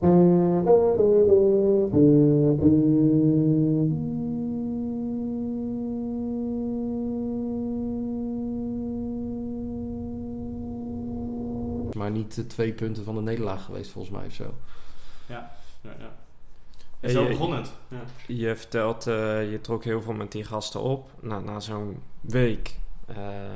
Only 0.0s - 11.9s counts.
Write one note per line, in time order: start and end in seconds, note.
0.02 0.65 F3
0.65 0.96 A#3
0.96 1.27 G#3
1.27 1.91 G3
1.92 2.57 D3
2.60 3.89 D#3
3.89 11.93 A#3